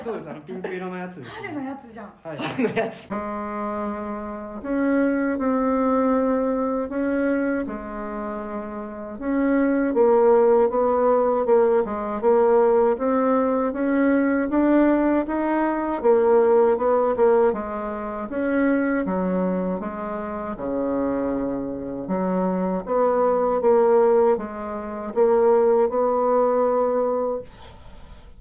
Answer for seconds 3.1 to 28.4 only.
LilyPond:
\new Staff \with { instrumentName = "bassoon" } { \time 4/4 \tempo 4 = 79 gis2 cis'4 c'4~ | c'4 cis'4 gis2 | cis'4 ais4 b4 ais8 gis8 | ais4 c'4 cis'4 d'4 |
dis'4 ais4 b8 ais8 gis4 | cis'4 fis4 gis4 cis4~ | cis4 fis4 b4 ais4 | gis4 ais4 b2 | }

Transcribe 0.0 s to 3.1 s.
そうです。あのピンク色のやつです、春のやつじゃん。はい。つのやつ。